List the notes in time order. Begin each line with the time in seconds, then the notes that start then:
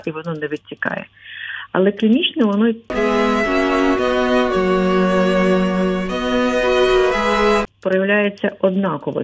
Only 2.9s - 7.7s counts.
2.90 G#3 B3 G#4 E5
3.44 A#3 C#4 F#4
3.97 B3 D#5
4.49 A#3 C#5
4.55 F#3
6.08 B3 D#5
6.61 F#4 B4
6.90 A#3
7.11 G#3 G#4 E5